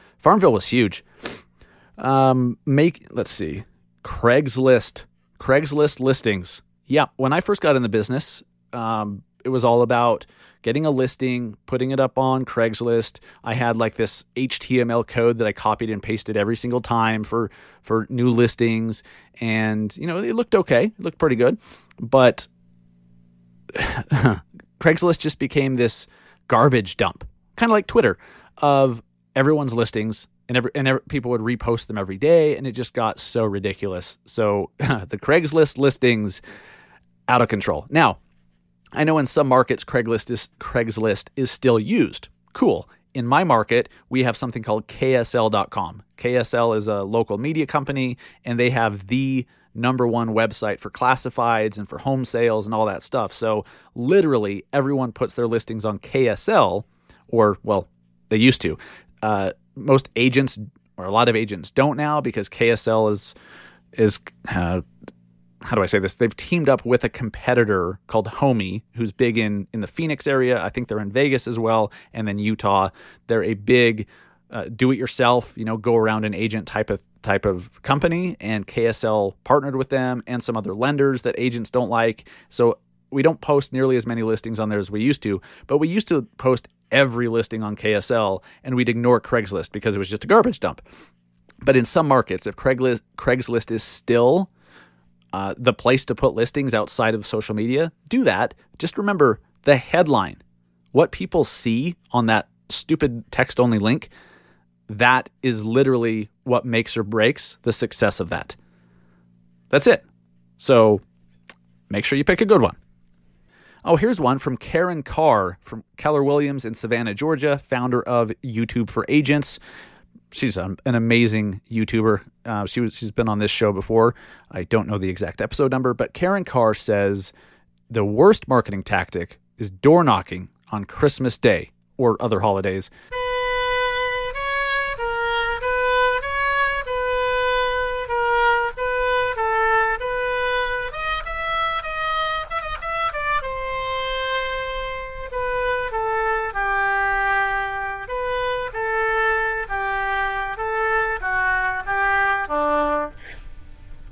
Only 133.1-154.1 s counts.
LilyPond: \new Staff \with { instrumentName = "oboe" } { \time 4/4 \tempo 4 = 96 b'2 cis''4 ais'4 | b'4 cis''4 b'2 | ais'4 b'4 a'4 b'4~ | b'8 dis''8 e''4 dis''4 e''16 dis''16 e''8 |
d''8 c''2. b'8~ | b'8 a'4 g'2~ g'8 | b'4 a'4. g'4. | a'4 fis'4 g'4 d'4 | }